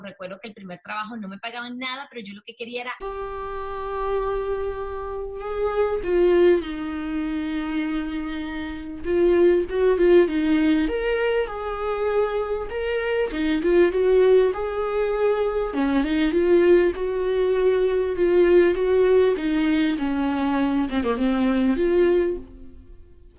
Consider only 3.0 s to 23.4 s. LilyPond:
\new Staff \with { instrumentName = "viola" } { \time 4/4 \tempo 4 = 99 g'1 | gis'4 f'4 dis'2~ | dis'2 f'4 fis'8 f'8 | dis'4 ais'4 gis'2 |
ais'4 dis'8 f'8 fis'4 gis'4~ | gis'4 cis'8 dis'8 f'4 fis'4~ | fis'4 f'4 fis'4 dis'4 | cis'4. c'16 ais16 c'4 f'4 | }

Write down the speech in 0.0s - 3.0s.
Recuerdo que el primer trabajo no me pagaban nada, pero yo lo que quería era